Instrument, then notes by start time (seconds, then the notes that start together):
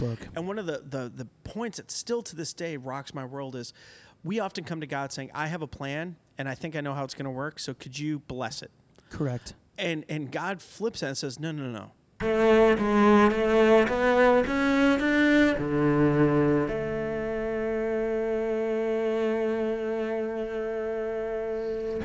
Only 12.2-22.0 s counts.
cello
12.21 A3
12.78 G#3
13.31 A3
13.88 B3
14.47 C#4
14.99 D4
15.58 D3
16.68 A3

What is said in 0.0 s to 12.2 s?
Great book. And one of the, the the points that still to this day rocks my world is, we often come to God saying, "I have a plan, and I think I know how it's going to work. So could you bless it?" Correct. And and God flips that and says, "No, no, no, no.